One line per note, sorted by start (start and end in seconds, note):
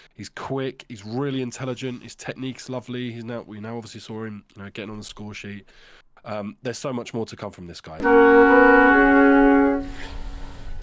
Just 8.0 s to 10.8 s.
8.00 8.46 A#3
8.00 9.79 C#4
8.00 9.81 F#4
8.00 8.90 A#4
8.47 8.92 B3
8.90 9.82 C#4
8.90 9.79 G#4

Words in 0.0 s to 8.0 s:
He's quick. He's really intelligent. His technique's lovely. He's now we now obviously saw him you know, getting on the score sheet. Um, there's so much more to come from this guy.